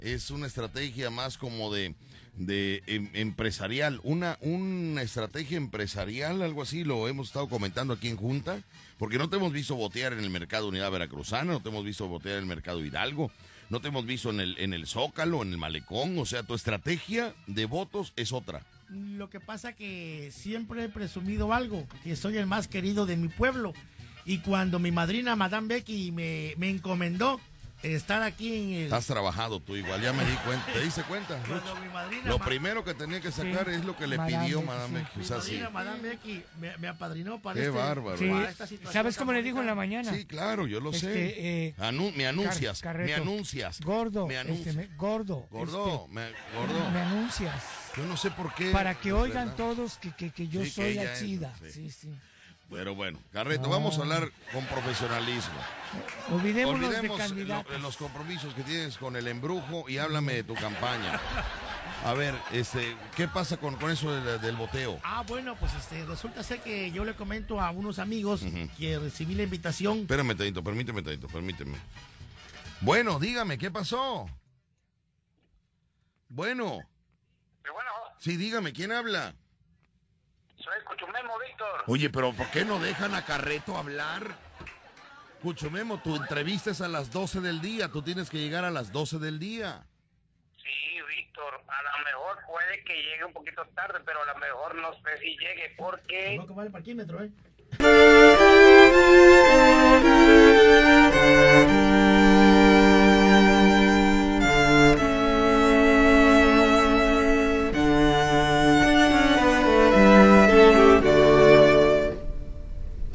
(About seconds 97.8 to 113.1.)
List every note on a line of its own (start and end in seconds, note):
97.80 98.35 D4
97.80 98.36 A4
97.80 98.64 D5
97.80 98.37 F5
98.36 98.90 E4
98.36 98.91 G4
98.36 98.92 G5
98.64 100.00 C5
98.90 99.45 F4
98.90 99.46 F4
98.90 100.02 A5
99.47 100.01 C4
99.47 100.01 D#4
100.00 100.55 C#4
100.00 100.56 E4
100.00 100.27 A#4
100.00 101.11 G5
100.27 100.82 A4
100.55 101.10 D4
100.55 104.97 D4
100.84 101.10 A#4
101.10 101.68 D3
101.10 101.65 C5
101.10 101.66 F#5
101.67 104.44 G3
101.67 104.41 A#4
101.67 104.40 G5
104.40 104.98 D3
104.40 109.36 A4
104.40 104.95 F5
104.97 107.72 A3
104.97 107.72 C#4
104.97 107.72 E5
107.72 108.82 D3
107.72 110.49 D4
107.72 109.90 F#5
108.83 109.11 D4
109.11 109.38 C#4
109.36 109.65 B3
109.36 110.46 B4
109.65 109.93 A3
109.90 110.48 G3
109.90 111.00 E5
110.46 110.99 A3
110.46 111.03 C#4
110.46 110.74 A4
110.75 111.02 G4
110.99 112.10 D3
110.99 112.13 A3
110.99 112.12 F#4
110.99 112.14 D5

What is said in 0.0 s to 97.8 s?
Es una estrategia más como de, de em- empresarial. Una, una estrategia empresarial, algo así, lo hemos estado comentando aquí en Junta. Porque no te hemos visto botear en el mercado Unidad Veracruzana, no te hemos visto botear en el mercado Hidalgo, no te hemos visto en el, en el Zócalo, en el Malecón. O sea, tu estrategia de votos es otra. Lo que pasa que siempre he presumido algo, que soy el más querido de mi pueblo. Y cuando mi madrina, Madame Becky, me, me encomendó estar aquí en el... Has trabajado tú igual, ya me di cuenta. ¿Te diste cuenta? Cuando mi madrina, Lo ma- primero que tenía que sacar Sí. es lo que le Madame pidió Becky, Madame sí. Becky. O sea, sí. Madame Becky, me, me apadrinó para Qué este- bárbaro. Sí, para esta situación ¿Sabes cómo le dijo en la mañana? Sí, claro, yo lo sé. Este, eh, Anu- me anuncias, Car- me Carreto. anuncias. Gordo, me anuncias. este, me- gordo, gordo, este, me, gordo. me anuncias. Yo no sé por qué. Para que es oigan verdad. todos que, que, que yo Sí, soy la es, chida. sí. Sí, sí. Pero bueno, Carreto, vamos a hablar con profesionalismo. Olvidémonos de Olvidemos candidatos. lo- los compromisos que tienes con el embrujo y háblame de tu campaña. A ver, este, ¿qué pasa con, con eso del, del boteo? Ah, bueno, pues este, resulta ser que yo le comento a unos amigos que recibí la invitación. Espérame, Tadito, permíteme, Tadito, permíteme. Bueno, dígame, ¿qué pasó? Bueno, bueno, sí, dígame, ¿quién habla? Soy Cuchumemo, Víctor. Oye, pero ¿por qué no dejan a Carreto hablar? Cuchumemo, tu entrevista es a las 12 del día, tú tienes que llegar a las 12 del día. Sí, Víctor, a lo mejor puede que llegue un poquito tarde, pero a lo mejor no sé si llegue porque... No acabar el parquímetro, ¿eh?